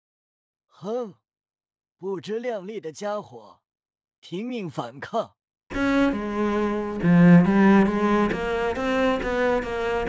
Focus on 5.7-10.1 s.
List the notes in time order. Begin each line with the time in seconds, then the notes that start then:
5.74 C#4
6.12 G#3
7.02 F3
7.45 G3
7.86 G#3
8.32 A#3
8.76 C4
9.23 B3
9.62 A#3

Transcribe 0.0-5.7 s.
哼，不知量力的家伙，拼命反抗，